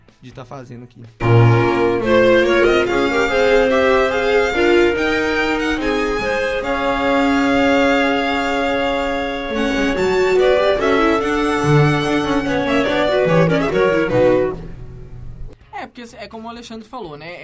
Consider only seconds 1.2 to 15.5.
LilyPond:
<<
  \new Staff \with { instrumentName = "violin" } { \time 4/4 \tempo 4 = 144 ais'2 c''4 cis''8 dis''8 | f''2 e''4 f''4~ | f''4 g''4. fis''8 gis''4~ | gis''4 f''2.~ |
f''1 | fis''4 a''4 d''4 e''4 | fis''2.~ fis''8 e''8 | d''4 cis''8 d''16 e''16 cis''4 b'4 | }
  \new Staff \with { instrumentName = "clarinet" } { \time 4/4 f'2 c''4 ais'4 | gis'8 ais'8 c''2. | ais'2. gis'4 | c''4 cis''2.~ |
cis''1~ | cis''2 b'4 a'4~ | a'2. cis''4~ | cis''8 b'4 ais'16 gis'16 ais'4 fis'4 | }
  \new Staff \with { instrumentName = "viola" } { \time 4/4 cis'2 f'2~ | f'8 g'8 gis'4 g'4 gis'4 | f'4 dis'2. | gis'1~ |
gis'1 | cis'4 fis'4. g'8 fis'8 e'8 | d'2. cis'4 | d'8 fis'8 g'8 cis'8 fis'8 e'8 dis'4 | }
  \new Staff \with { instrumentName = "double bass" } { \time 4/4 ais,4 ais4 a4 ais8 c'8 | cis'4 c'2. | d'4 dis'2 c'4 | gis4 cis'2.~ |
cis'1 | a8 gis8 fis4 b4 cis'4 | d'4 d4 d'8 cis'8 b8 ais8 | b4 e4 fis4 b,4 | }
>>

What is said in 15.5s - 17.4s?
É, porque é como o Alexandre falou, né?